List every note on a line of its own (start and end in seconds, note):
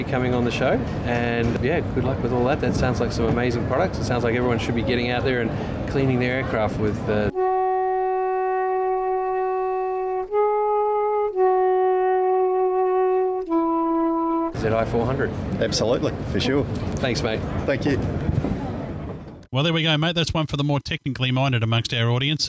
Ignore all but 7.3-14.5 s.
7.30 10.25 F#4
10.28 11.30 G#4
11.30 13.43 F#4
13.43 14.50 E4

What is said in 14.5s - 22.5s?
ZI 400. Absolutely, for sure. Thanks, mate. Thank you. Well, there we go, mate. That's one for the more technically minded amongst our audience.